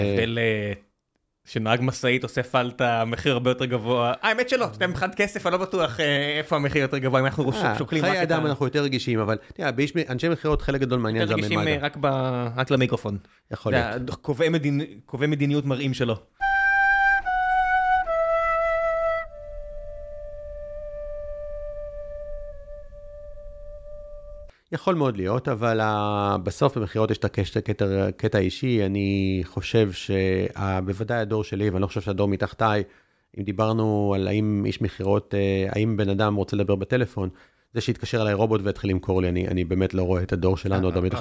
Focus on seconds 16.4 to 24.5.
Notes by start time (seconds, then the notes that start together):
16.40 G5
17.24 F#5
18.05 E5
19.24 D5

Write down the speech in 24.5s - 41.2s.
יכול מאוד להיות, אבל בסוף במכירות יש את הקטע, קטע, קטע אישי, אני חושב שבוודאי הדור שלי, ואני לא חושב שהדור מתחתיי, אם דיברנו על האם איש מכירות, האם בן אדם רוצה לדבר בטלפון, זה שהתקשר אליי רובוט והתחיל למכור לי, אני, אני באמת לא רואה את הדור שלנו, הדור מתחתנו.